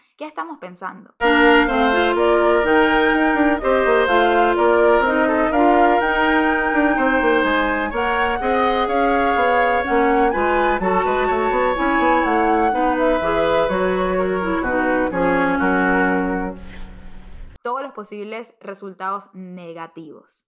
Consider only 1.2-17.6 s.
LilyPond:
<<
  \new Staff \with { instrumentName = "flute" } { \time 4/4 \tempo 4 = 125 f''2 d''4 g''4~ | g''4 dis''4 f''4 d''4 | dis''4 f''4 g''2~ | g''4 gis''4 fis''2 |
f''2 fis''4 gis''4 | a''2 gis''4 fis''4~ | fis''8 e''4. cis''2 | b'4 cis''4 ais'2 | }
  \new Staff \with { instrumentName = "oboe" } { \time 4/4 ais'4 c''4 ais'2~ | ais'4 c''2 ais'4~ | ais'8 a'8 ais'2. | c''2 cis''4 dis''4 |
cis''2. b'4 | a'8 b'8 cis''2. | b'2. ais'4 | fis'4 gis'4 fis'2 | }
  \new Staff \with { instrumentName = "clarinet" } { \time 4/4 d'4 c'8 f'4. dis'4~ | dis'4 g'4 f'2 | dis'4 f'4 dis'2~ | dis'2 ais'4 gis'4~ |
gis'2 cis'4 f'4 | fis'2 e'2 | dis'4 gis'4 fis'4. e'8 | dis'4 cis'2. | }
  \new Staff \with { instrumentName = "bassoon" } { \time 4/4 ais4 a4 ais4 dis4 | dis'8 d'8 c'8 ais8 a4 ais4 | c'4 d'4 dis'4. d'8 | c'8 ais8 gis4 ais4 c'4 |
cis'4 b4 ais4 gis4 | fis8 gis8 a8 b8 cis'8 b8 a4 | b4 e4 fis2 | b,4 f4 fis2 | }
>>